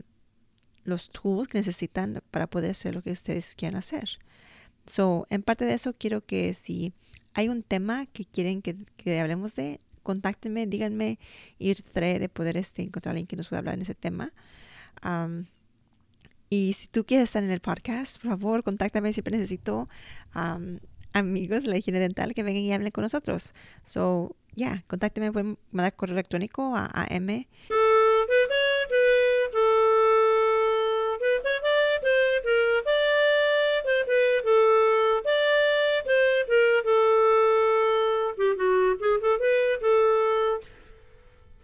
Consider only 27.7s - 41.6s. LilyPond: \new Staff \with { instrumentName = "clarinet" } { \time 4/4 \tempo 4 = 149 a'4. b'8 cis''4 b'4~ | b'8 a'2.~ a'8~ | a'8. b'8 cis''8 d''4 c''4 ais'16~ | ais'8. d''2~ d''8 c''8 b'16~ |
b'8. a'2 d''4~ d''16~ | d''8. c''4 ais'4 a'4~ a'16~ | a'2~ a'8 g'8 fis'4 | gis'8 a'8 b'4 a'2 | }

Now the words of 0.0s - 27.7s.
los tools que necesitan para poder hacer lo que ustedes quieran hacer. So, en parte de eso, quiero que si hay un tema que quieren que, hablemos de, contáctenme, díganme y trataré de poder este, encontrar a alguien que nos pueda hablar en ese tema. y si tú quieres estar en el podcast, por favor, contáctame. Siempre necesito amigos de la higiene dental que vengan y hablen con nosotros. So, ya, yeah, contácteme, pueden mandar correo electrónico a, m